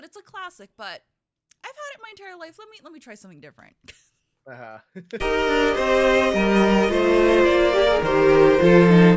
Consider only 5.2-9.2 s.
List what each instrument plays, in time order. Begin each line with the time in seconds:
5.20 cello D#4, viola G4, violin A#4 D#5
5.47 cello D4
5.74 cello C4, violin C5
6.33 cello G3, violin A#4
6.88 cello A3, viola F4, violin C5
7.44 cello A#3, violin D5
7.72 viola G4, violin A#4
7.88 viola G#4
8.01 cello D#3, viola G4, violin C5
8.59 cello F3, viola F4, violin A4
8.88 viola D#4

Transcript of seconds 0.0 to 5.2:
It's a classic, but I've had it my entire life. Let me let me try something different. Uh-huh.